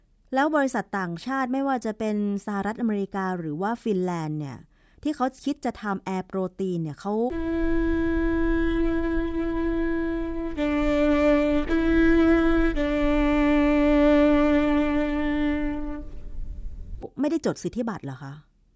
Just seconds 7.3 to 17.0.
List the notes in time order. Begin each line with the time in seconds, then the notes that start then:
7.30 E4
10.56 D4
11.68 E4
12.74 D4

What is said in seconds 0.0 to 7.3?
แล้วบริษัทต่างชาติไม่ว่าจะเป็นสหรัฐอเมริกาหรือว่าฟินแลนด์เนี่ยที่เขาคิดจะทำแอร์โปรตีนเนี่ยเขา